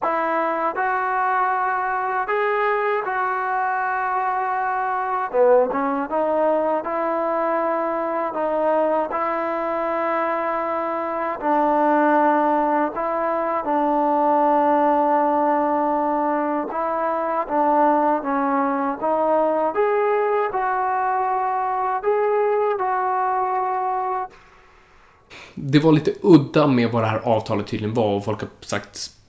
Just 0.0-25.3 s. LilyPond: \new Staff \with { instrumentName = "trombone" } { \time 4/4 \tempo 4 = 79 e'4 fis'2 gis'4 | fis'2. b8 cis'8 | dis'4 e'2 dis'4 | e'2. d'4~ |
d'4 e'4 d'2~ | d'2 e'4 d'4 | cis'4 dis'4 gis'4 fis'4~ | fis'4 gis'4 fis'2 | }